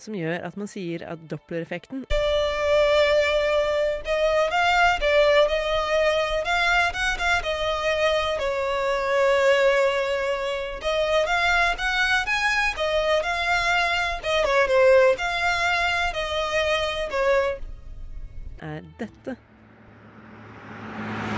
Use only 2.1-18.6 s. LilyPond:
\new Staff \with { instrumentName = "violin" } { \time 4/4 \tempo 4 = 124 d''1 | dis''4 f''4 d''4 dis''4~ | dis''4 f''4 fis''8 f''8 dis''4~ | dis''4 cis''2.~ |
cis''2 dis''4 f''4 | fis''4 gis''4 dis''4 f''4~ | f''4 dis''8 cis''8 c''4 f''4~ | f''4 dis''2 cis''4 | }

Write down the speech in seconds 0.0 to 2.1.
som gjør at man sier at Doppler-effekten